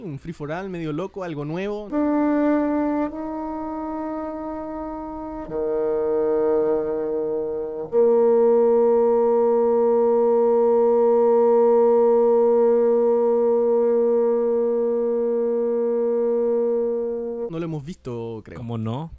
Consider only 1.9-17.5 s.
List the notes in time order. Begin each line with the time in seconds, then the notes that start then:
1.90 D4
3.09 D#4
5.48 D#3
7.90 A#3